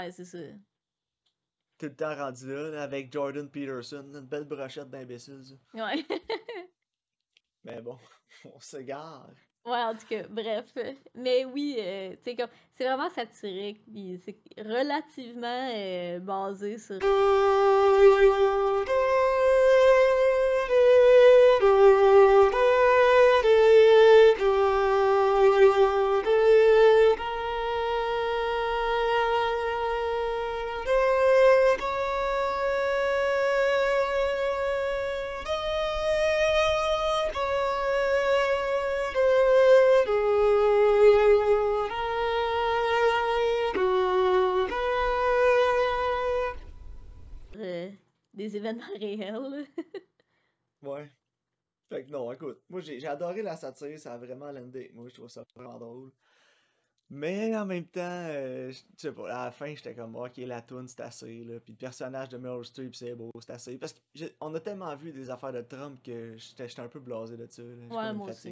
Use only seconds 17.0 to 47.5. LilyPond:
\new Staff \with { instrumentName = "violin" } { \time 4/4 \tempo 4 = 65 g'2 c''2 | b'4 g'4 b'4 a'4 | g'2 a'4 ais'4~ | ais'2. c''4 |
cis''1 | dis''2 cis''2 | c''4 gis'2 ais'4~ | ais'4 fis'4 b'2 | }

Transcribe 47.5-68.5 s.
euh, des événements réels. Ouais. Fait que non, écoute, moi j'ai j'ai adoré la satire, ça a vraiment landé. Moi je trouve ça vraiment drôle. Mais en même temps, euh, je je sais pas, à la fin j'étais comme, ok, la toune c'est assez, là. Puis le personnage de Meryl Streep c'est beau, c'est assez. Parce qu'on a tellement vu des affaires de Trump que j'étais un peu blasé de ça. là. Ouais, comme moi aussi.